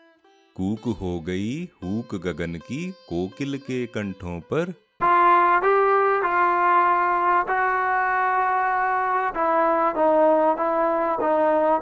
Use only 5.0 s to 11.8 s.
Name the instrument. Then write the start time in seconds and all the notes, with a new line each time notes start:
trombone
5.01 F4
5.62 G4
6.22 F4
7.48 F#4
9.34 E4
9.95 D#4
10.57 E4
11.21 D#4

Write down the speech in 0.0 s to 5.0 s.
कूक हो गई हूक गगन की कोकिल के कंठों पर,